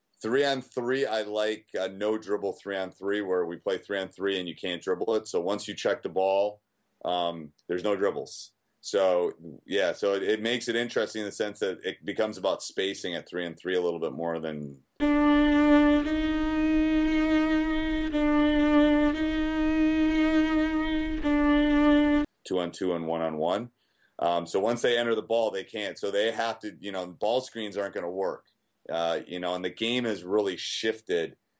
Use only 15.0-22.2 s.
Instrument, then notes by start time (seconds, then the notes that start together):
viola
15.00 D4
16.04 D#4
18.11 D4
19.13 D#4
21.23 D4